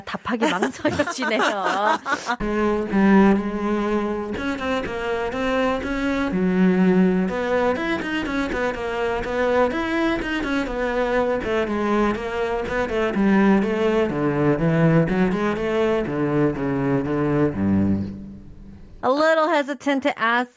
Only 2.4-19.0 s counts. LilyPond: \new Staff \with { instrumentName = "cello" } { \time 4/4 \tempo 4 = 123 gis4 g4 gis2 | cis'8 c'8 ais4 c'4 cis'4 | fis2 b4 e'8 dis'8 | cis'8 b8 ais4 b4 e'4 |
dis'8 cis'8 b4. a8 gis4 | ais4 b8 a8 g4 a4 | d4 e4 fis8 gis8 a4 | d4 cis4 d4 g,4 | }